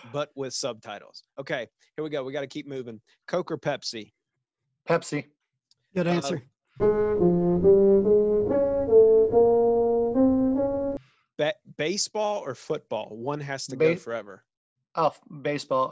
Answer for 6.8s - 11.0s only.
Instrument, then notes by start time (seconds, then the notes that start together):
tuba
6.80 G#3
7.19 F3
7.62 G3
8.03 G#3
8.49 C#4
8.87 A3
9.31 A#3
10.14 C4
10.55 C#4